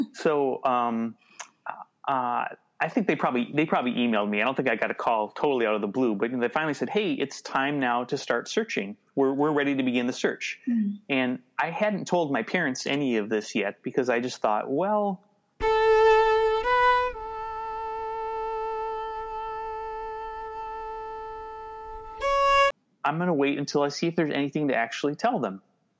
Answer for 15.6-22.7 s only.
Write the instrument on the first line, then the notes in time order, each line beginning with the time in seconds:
violin
15.61 A4
16.63 B4
17.13 A4
22.20 C#5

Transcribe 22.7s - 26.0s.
I'm going to wait until I see if there's anything to actually tell them.